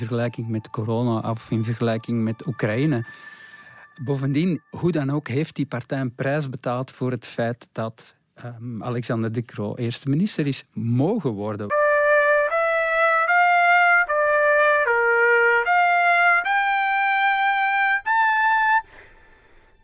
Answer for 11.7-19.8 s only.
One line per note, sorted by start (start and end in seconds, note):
11.70 12.49 D5
12.50 13.27 E5
13.27 14.06 F5
14.07 14.85 D5
14.85 15.64 A#4
15.65 16.44 F5
16.44 18.02 G5
18.04 18.83 A5